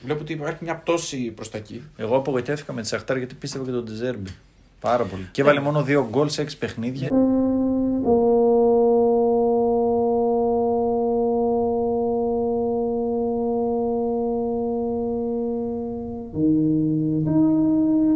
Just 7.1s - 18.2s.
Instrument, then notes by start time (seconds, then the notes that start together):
tuba
7.10 C4
8.04 A#3
16.33 D#3
17.25 D#4